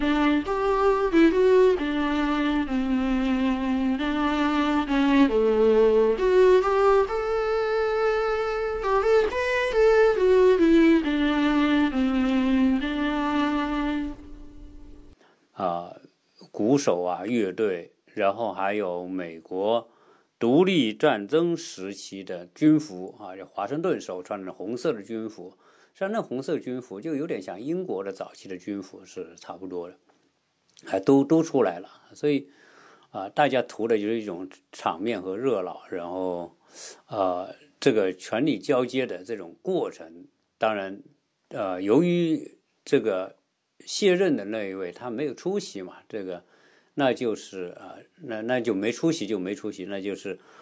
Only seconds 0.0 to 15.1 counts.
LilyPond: \new Staff \with { instrumentName = "viola" } { \time 4/4 \tempo 4 = 136 d'4 g'4. e'8 fis'4 | d'2 c'2~ | c'4 d'2 cis'4 | a2 fis'4 g'4 |
a'1 | g'8 a'8 b'4 a'4 fis'4 | e'4 d'2 c'4~ | c'4 d'2. | }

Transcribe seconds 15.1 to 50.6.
啊鼓手啊乐队，然后还有美国独立战争时期的军服啊，就华盛顿时候穿的红色的军服。像那红色军服就有点像英国的早期的军服是差不多的，还都都出来了，所以啊，大家图的就是一种场面和热闹，然后啊，这个权力交接的这种过程，当然呃，由于这个卸任的那一位他没有出席嘛，这个那就是啊，那那就没出席就没出席，那就是。